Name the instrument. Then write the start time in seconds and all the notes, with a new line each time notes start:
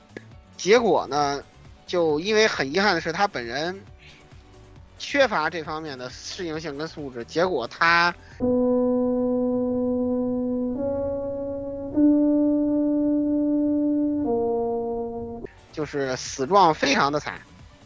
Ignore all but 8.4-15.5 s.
tuba
8.40 B3
10.75 C#4
11.93 D4
14.24 A#3